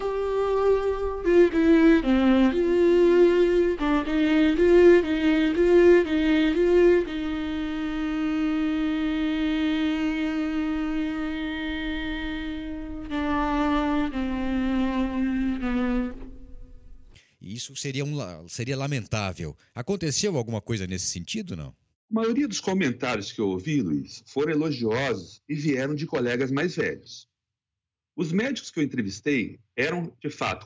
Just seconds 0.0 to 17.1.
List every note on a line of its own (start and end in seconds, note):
0.00 1.24 G4
1.24 1.50 F4
1.52 2.03 E4
2.03 2.51 C4
2.51 3.77 F4
3.79 4.04 D4
4.05 4.56 D#4
4.56 5.03 F4
5.03 5.53 D#4
5.55 6.05 F4
6.05 6.55 D#4
6.55 7.05 F4
7.06 13.10 D#4
13.10 14.11 D4
14.11 15.61 C4
15.61 16.11 B3